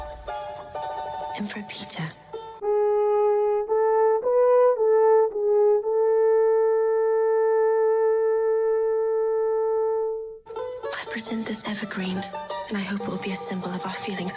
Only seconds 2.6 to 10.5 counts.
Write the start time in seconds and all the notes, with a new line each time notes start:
2.61 G#4
3.67 A4
4.22 B4
4.76 A4
5.31 G#4
5.82 A4